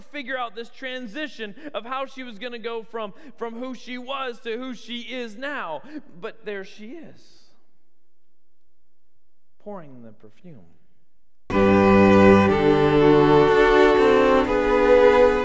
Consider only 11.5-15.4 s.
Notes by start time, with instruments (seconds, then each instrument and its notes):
11.50 cello G2, viola D4, violin G4 B4
12.49 cello D3, violin A4
12.99 violin F#4
13.47 cello D4
13.97 cello C4
14.45 cello B3, violin G#4 B4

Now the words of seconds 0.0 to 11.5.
figure out this transition of how she was going to go from, from who she was to who she is now. But there she is, pouring the perfume.